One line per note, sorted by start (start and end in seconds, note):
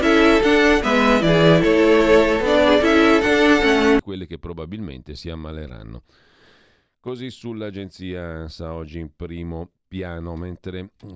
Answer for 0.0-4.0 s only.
0.00 0.40 C#4
0.00 0.41 E4
0.00 0.81 A4
0.00 0.42 E5
0.42 0.83 D4
0.42 0.81 D4
0.42 0.82 F#5
0.81 1.22 G#3
0.81 1.20 B3
0.81 1.21 B4
0.81 1.22 E5
1.20 1.62 E3
1.20 2.40 E4
1.20 1.62 D5
1.27 1.60 G#4
1.60 2.39 A3
1.60 2.60 A4
1.60 2.43 C#5
2.39 2.79 B3
2.39 2.81 D4
2.39 2.84 D5
2.65 2.79 G#4
2.79 3.21 C#4
2.79 3.21 E4
2.79 3.99 A4
2.79 3.21 E5
3.21 3.60 D4
3.21 3.62 D4
3.21 3.99 F#5
3.60 3.99 A3
3.60 3.99 C#4